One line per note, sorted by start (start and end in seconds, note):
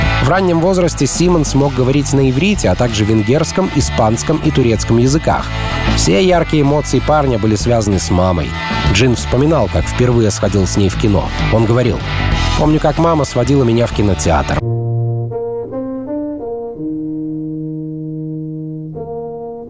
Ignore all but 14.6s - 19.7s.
14.60 15.30 A#2
15.30 15.66 A#3
15.71 16.06 C4
16.06 16.39 D4
16.39 16.75 A#3
16.75 18.92 D#3
18.95 19.67 A#3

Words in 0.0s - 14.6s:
В раннем возрасте Симон смог говорить на иврите, а также венгерском, испанском и турецком языках. Все яркие эмоции парня были связаны с мамой. Джин вспоминал, как впервые сходил с ней в кино. Он говорил, Помню, как мама сводила меня в кинотеатр.